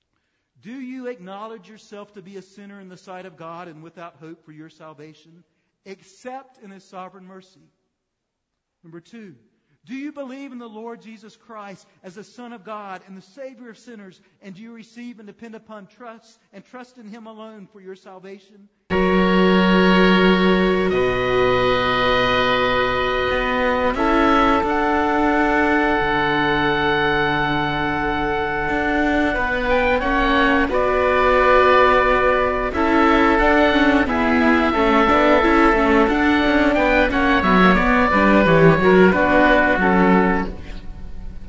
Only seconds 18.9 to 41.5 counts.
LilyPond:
<<
  \new Staff \with { instrumentName = "oboe" } { \time 4/4 \tempo 4 = 89 cis''2. dis''4~ | dis''2.~ dis''8 e''8~ | e''8 fis''2.~ fis''8~ | fis''1 |
g''8 fis''4 d''2~ d''8~ | d''8 e''4 fis''4 e''4.~ | e''4. fis''4 g''8 fis''8 e''8 | d''4 cis''4 b'4 a'4 | }
  \new Staff \with { instrumentName = "oboe" } { \time 4/4 ais'2. b'4~ | b'2.~ b'8 a'8~ | a'1~ | a'2.~ a'8 b'8~ |
b'8 cis''4 b'2~ b'8~ | b'8 a'2 gis'4 a'8~ | a'2~ a'8 b'8 cis''4~ | cis''8 b'4 ais'8 fis'2 | }
  \new Staff \with { instrumentName = "viola" } { \time 4/4 fis'1~ | fis'2.~ fis'8 e'8~ | e'8 d'2.~ d'8~ | d'1~ |
d'8 cis'4 fis'2~ fis'8~ | fis'8 e'4 d'8 cis'8 b4 cis'8 | d'8 e'8 cis'8 d'4. cis'8 b16 ais16 | b8 d'8 g'8 fis'8 d'4 cis'4 | }
  \new Staff \with { instrumentName = "cello" } { \time 4/4 fis2. b,4~ | b,2~ b,8 b4 cis'8~ | cis'8 d'2 d4.~ | d2~ d8 d'4 b8~ |
b8 ais4 b2~ b8~ | b8 cis'4 d'4 e'4 a8 | b8 cis'8 a8 d'8 cis'8 b8 ais8 fis8 | b8 g8 e8 fis8 b4 fis4 | }
>>